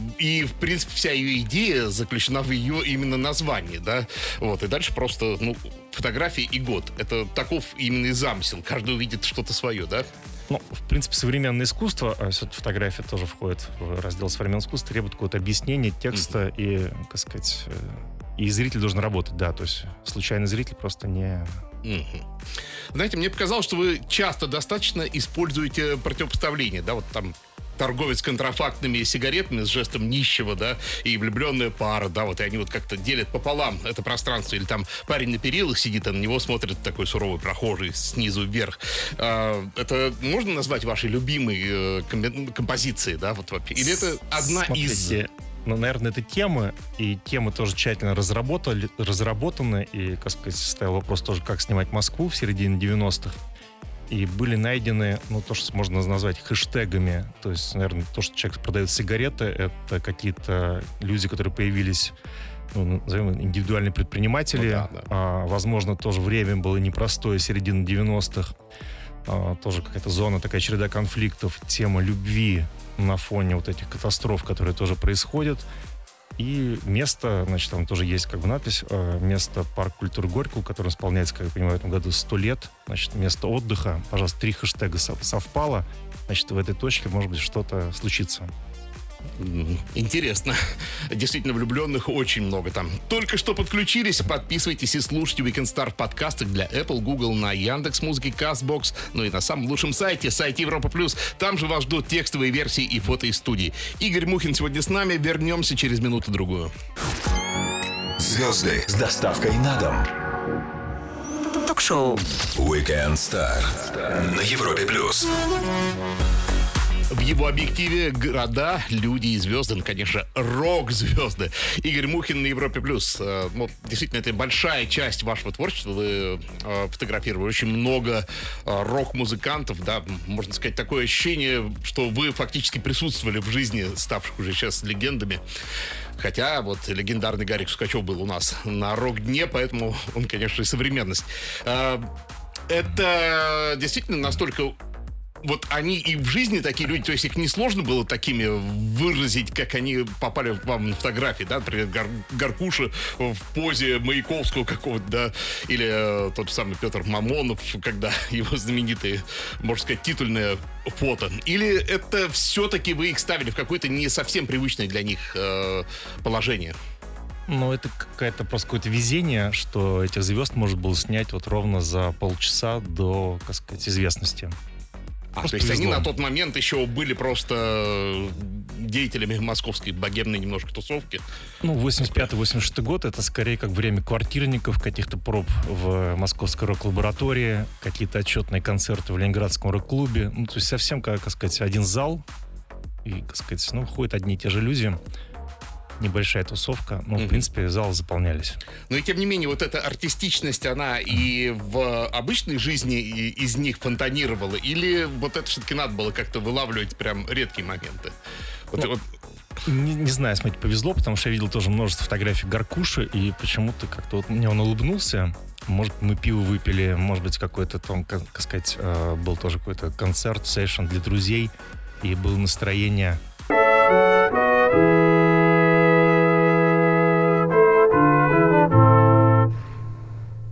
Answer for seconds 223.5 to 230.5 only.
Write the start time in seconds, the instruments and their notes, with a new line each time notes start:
223.50 tuba A3, trombone A4, horn C#5, trumpet E5
223.88 tuba F#3, trumpet F#5
224.30 tuba B3, trombone F#4, horn B4, trumpet D#5
224.69 tuba E3, trombone G#4, trumpet E5
227.49 tuba A3, trombone E4, trumpet C5
227.71 horn A4
227.90 tuba D3, trombone F4, trumpet B4
228.26 tuba E3, trombone E4, horn G#4
228.50 trombone D4
228.70 tuba A2, trombone C4, horn E4, trumpet A4